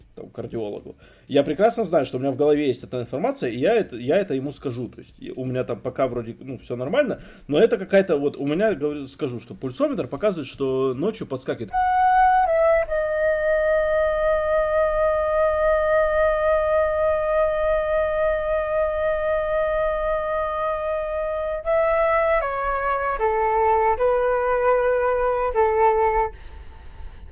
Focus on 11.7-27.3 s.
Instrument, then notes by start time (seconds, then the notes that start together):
flute
11.70 F#5
12.46 E5
12.87 D#5
21.64 E5
22.40 C#5
23.18 A4
23.97 B4
25.54 A4